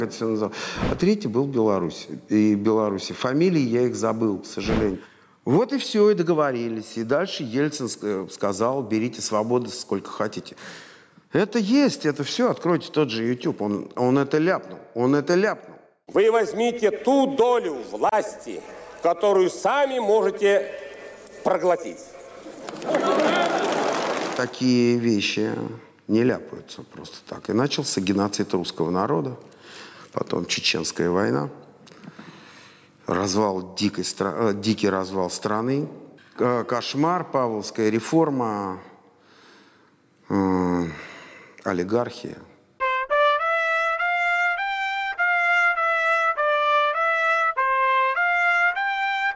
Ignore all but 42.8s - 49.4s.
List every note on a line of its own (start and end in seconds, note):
42.80 43.08 C5
43.10 43.39 D5
43.39 43.98 E5
43.98 44.57 F5
44.57 45.16 G5
45.17 45.76 F5
45.76 46.35 E5
46.36 46.94 D5
46.94 47.53 E5
47.56 48.15 C5
48.15 48.74 F5
48.75 49.34 G5